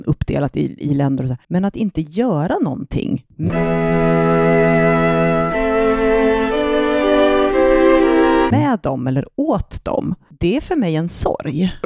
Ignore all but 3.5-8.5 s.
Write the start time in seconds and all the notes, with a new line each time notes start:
3.50 E3 B3 G#4 E5
5.52 A3 C4 A4
6.49 B3 D4 D5
7.01 G4
7.51 C4 E4 C5
8.02 A#4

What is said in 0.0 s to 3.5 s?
uppdelat i, i länder. Men att inte göra någonting mm.